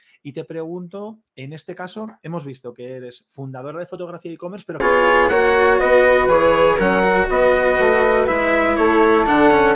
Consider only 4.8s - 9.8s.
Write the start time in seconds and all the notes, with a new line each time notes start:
4.80 B3 F4 G#4 C#5
5.28 A#3 F#4 C#5 F#5
5.79 B3 B4 D#5
6.28 E3 G#4 C#5
6.76 F#3 C#4 A#4 F#5
7.03 F#4
7.29 B3 B4 D#5
7.79 A3
8.26 G#3 E4 E5
8.76 A3 A4 C#5
9.26 D3 D4 F#5
9.51 C#4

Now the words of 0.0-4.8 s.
y te pregunto, en este caso, hemos visto que eres fundadora de fotografía e-commerce, pero